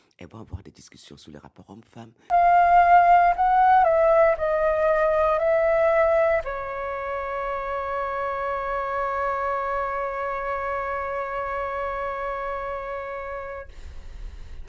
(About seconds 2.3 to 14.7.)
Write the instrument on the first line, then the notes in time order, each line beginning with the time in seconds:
flute
2.30 F5
3.36 F#5
3.84 E5
4.37 D#5
5.38 E5
6.44 C#5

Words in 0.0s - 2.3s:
elles vont avoir des discussions sur les rapports hommes-femmes,